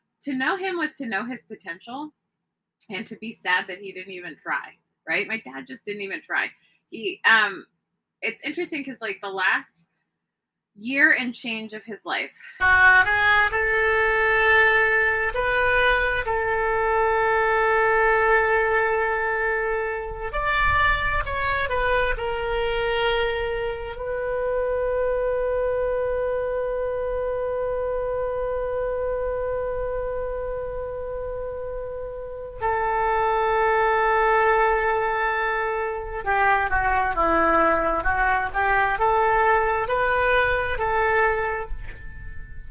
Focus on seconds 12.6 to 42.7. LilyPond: \new Staff \with { instrumentName = "oboe" } { \time 4/4 \tempo 4 = 66 fis'8 gis'8 a'2 b'4 | a'1~ | a'8 d''4 cis''8 b'8 ais'4.~ | ais'8 b'2.~ b'8~ |
b'1~ | b'2 a'2~ | a'2 g'8 fis'8 e'4 | fis'8 g'8 a'4 b'4 a'4 | }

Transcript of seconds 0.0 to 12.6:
to know him was to know his potential and to be sad that he didn't even try right my dad just didn't even try he um it's interesting because like the last year and change of his life